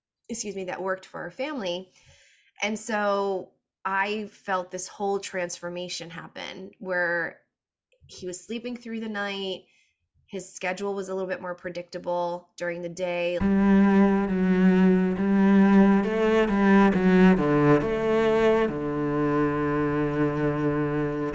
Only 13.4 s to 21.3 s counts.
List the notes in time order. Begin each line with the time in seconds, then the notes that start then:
13.40 G3
14.28 F#3
15.17 G3
16.04 A3
16.48 G3
16.94 F#3
17.37 D3
17.81 A3
18.68 D3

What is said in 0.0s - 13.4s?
Excuse me, that worked for our family. And so I felt this whole transformation happen where he was sleeping through the night his schedule was a little bit more predictable during the day.